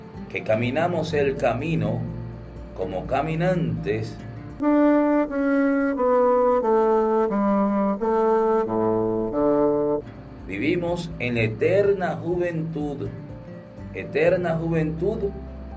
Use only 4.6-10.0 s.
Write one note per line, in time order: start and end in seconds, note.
4.60 5.27 D4
5.29 5.96 C#4
5.96 6.61 B3
6.61 7.29 A3
7.29 7.96 G3
8.00 8.65 A3
8.65 9.31 A2
9.31 9.98 D3